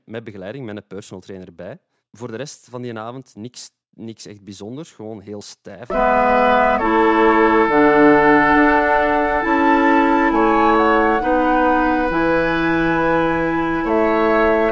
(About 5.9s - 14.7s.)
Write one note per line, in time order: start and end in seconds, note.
5.90 6.80 G#3
5.90 6.81 B3
5.90 6.79 B4
5.90 6.78 E5
6.78 7.68 A3
6.78 7.70 E4
6.78 10.32 A4
6.78 7.66 C#5
7.68 8.55 D3
7.68 9.41 D4
7.68 9.42 F#5
8.55 9.43 D4
9.41 10.31 C#4
9.41 11.18 E4
9.41 10.30 A5
10.31 11.20 A3
10.31 11.22 C#5
10.31 10.75 G#5
10.76 12.09 F#5
11.20 12.10 B3
11.20 12.08 D#4
11.20 13.84 B4
12.09 13.84 E3
12.09 14.72 E4
12.09 13.87 G#5
13.84 14.72 A3
13.84 14.72 C#5
13.84 14.72 E5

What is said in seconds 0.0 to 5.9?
met begeleiding, een personal trainer erbij. Voor de rest van die avond niks, niks echt bijzonders. Gewoon heel stijf